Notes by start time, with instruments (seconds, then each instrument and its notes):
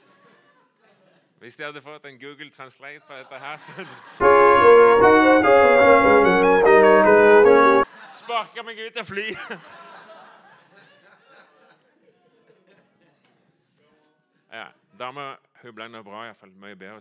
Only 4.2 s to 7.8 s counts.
4.20 tuba C#4, trombone F4, horn G#4, trumpet C#5
4.60 tuba A#3, horn A#4
5.00 tuba D#4, trombone F#4, trumpet F#5
5.22 horn C5
5.43 tuba C#4, trombone G#4, horn C#5, trumpet F5
5.62 tuba B3
5.80 tuba A#3, trombone C#4
6.01 tuba G#3, horn B4
6.23 tuba F#3, horn A#4, trumpet F#5
6.42 trumpet G#5
6.64 tuba G3, trombone D#4, trumpet D#5
6.82 trumpet C#5
7.03 tuba G#3, horn G#4, trumpet B4
7.43 tuba A#3, trombone C#4, trumpet C#5
7.62 horn G4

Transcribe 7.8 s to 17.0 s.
sparka meg ut av flyet. Ja, Dama hun ble nå bra, iallfall. Mye bedre.